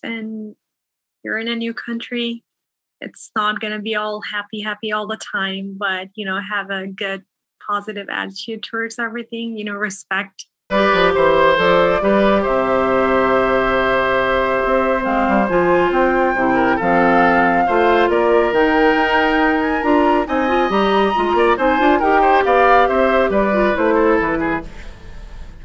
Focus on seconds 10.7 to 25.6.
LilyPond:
<<
  \new Staff \with { instrumentName = "flute" } { \time 4/4 \tempo 4 = 138 d''4 c''4 d''2 | e''1~ | e''2 f''4 gis''4 | g''2 f''2~ |
f''4 d''4 g''2~ | g''8 gis''8 ais''4 gis''4 ais''4~ | ais''4 gis''4 g''4 f''4 | e''4 d''4 c''4 b'4 | }
  \new Staff \with { instrumentName = "oboe" } { \time 4/4 b'4 c''2 b'4 | c''1~ | c''1~ | c''4. ais'8 a'2 |
c''4 ais'2.~ | ais'2 dis''2~ | dis''8 d''8 c''4 ais'8 c''8 d''4 | c''4 b'4. a'4 gis'8 | }
  \new Staff \with { instrumentName = "clarinet" } { \time 4/4 g'2 a'4 g'4~ | g'1~ | g'2 c'4 f'4~ | f'4 e'4 c'2 |
f'2 dis'2~ | dis'4 f'4 dis'8 f'8 g'4 | f'4 dis'8 f'8 g'2~ | g'4. f'8 e'2 | }
  \new Staff \with { instrumentName = "bassoon" } { \time 4/4 g8 f8 e4 f4 g4 | c1~ | c4 c'4 gis8 g8 f4 | c'4 c4 f2 |
a4 ais4 dis4 dis'4~ | dis'4 d'4 c'4 g4 | gis8 ais8 c'8 d'8 dis'4 b4 | c'4 g4 a4 e4 | }
>>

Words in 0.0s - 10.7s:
And you're in a new country. It's not going to be all happy, happy all the time, but, you know, have a good, positive attitude towards everything, you know, respect